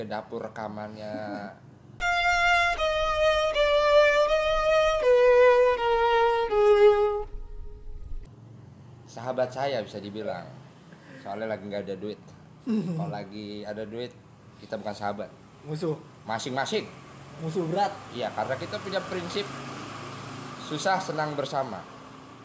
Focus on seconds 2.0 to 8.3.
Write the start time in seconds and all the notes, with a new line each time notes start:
2.00 F5
2.77 D#5
3.54 D5
4.28 D#5
5.02 B4
5.76 A#4
6.48 G#4